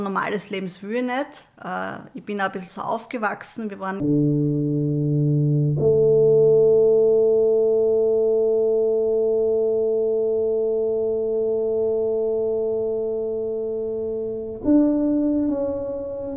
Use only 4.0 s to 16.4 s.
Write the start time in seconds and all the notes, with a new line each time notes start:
4.00 D3
5.78 A3
14.64 D4
15.48 C#4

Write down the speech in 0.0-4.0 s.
ein normales Leben will ich nicht. Äh, ich bin auch ein bisschen so aufgewachsen, wir waren